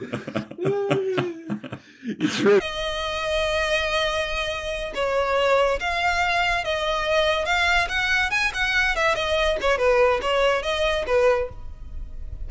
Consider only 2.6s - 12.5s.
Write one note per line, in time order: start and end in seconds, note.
2.60 4.92 D#5
4.94 5.79 C#5
5.79 6.64 F5
6.64 7.45 D#5
7.45 7.87 F5
7.88 8.30 F#5
8.30 8.51 G#5
8.53 8.95 F#5
8.95 9.15 E5
9.15 9.57 D#5
9.61 9.78 C#5
9.78 10.20 B4
10.22 10.62 C#5
10.62 11.04 D#5
11.06 11.48 B4